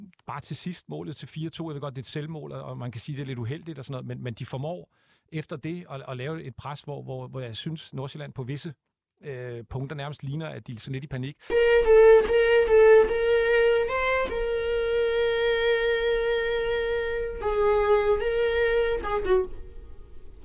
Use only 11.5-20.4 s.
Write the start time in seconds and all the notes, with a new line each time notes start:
11.50 A#4
11.84 A4
12.28 A#4
12.67 A4
13.08 A#4
13.88 C5
14.29 A#4
17.41 G#4
18.20 A#4
19.03 G#4
19.25 F#4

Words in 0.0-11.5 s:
bare til sidst målet til 4-2, jeg ved godt, det er et selvmål, og man kan sige, det er lidt uheldigt og sådan noget, men, men de formår efter det at, at lave et pres, hvor, hvor, hvor jeg synes, Nordsjælland på visse øh, punkter nærmest ligner, at de er sådan lidt i panik.